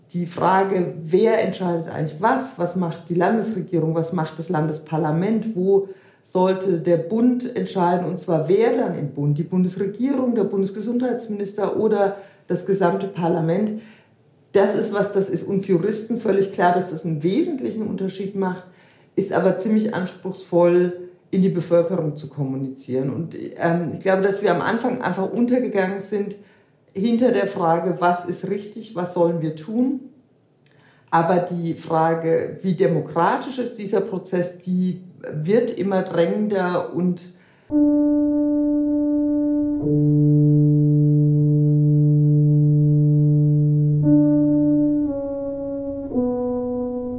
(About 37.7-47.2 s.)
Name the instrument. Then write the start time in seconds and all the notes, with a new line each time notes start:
tuba
37.70 D4
39.82 D3
44.02 D4
45.04 C#4
46.14 B3